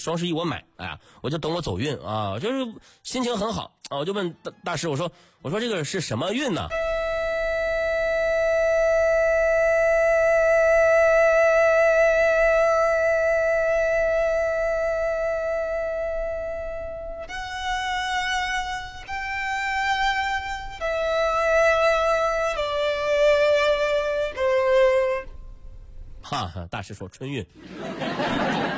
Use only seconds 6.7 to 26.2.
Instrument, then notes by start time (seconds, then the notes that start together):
violin
6.70 E5
17.28 F#5
19.07 G5
20.80 E5
22.55 D5
24.36 C5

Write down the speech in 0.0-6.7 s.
双十一我买，哎呀，我就等我走运啊！就是心情很好啊！我就问大大师，我说我说这个是什么运呢？